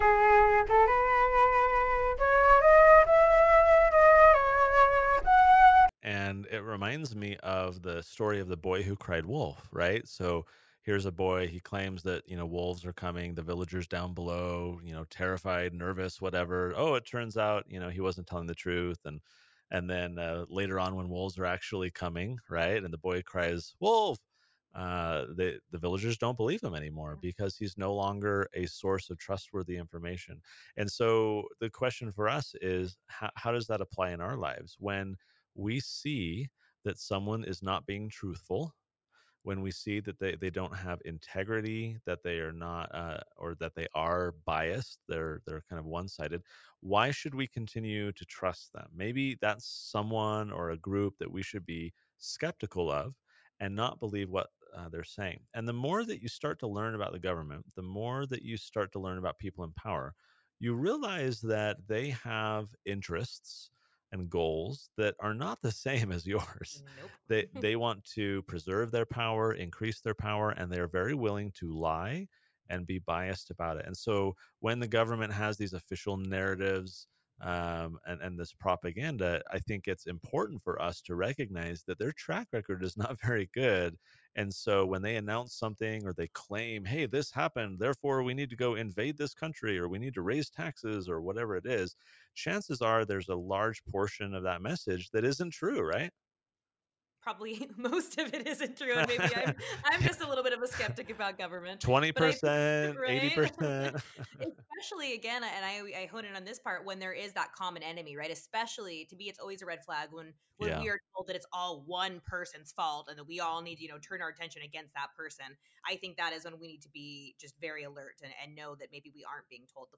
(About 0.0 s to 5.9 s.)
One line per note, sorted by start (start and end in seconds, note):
0.00 0.64 G#4
0.68 0.87 A4
0.87 2.17 B4
2.18 2.61 C#5
2.61 3.04 D#5
3.05 3.91 E5
3.91 4.33 D#5
4.33 5.20 C#5
5.24 5.89 F#5